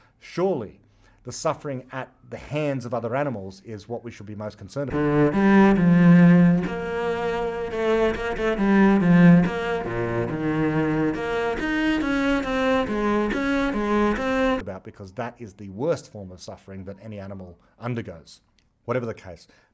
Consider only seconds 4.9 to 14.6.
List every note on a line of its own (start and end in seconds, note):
4.92 5.33 D3
5.33 5.76 G3
5.76 6.63 F3
6.67 7.71 A#3
7.71 8.15 A3
8.15 8.36 A#3
8.37 8.57 A3
8.57 9.00 G3
9.00 9.44 F3
9.46 9.85 A#3
9.85 10.28 A#2
10.30 11.14 D#3
11.14 11.57 A#3
11.59 12.01 D#4
12.01 12.43 C#4
12.43 12.86 C4
12.87 13.31 G#3
13.33 13.73 C#4
13.73 14.16 G#3
14.16 14.60 C4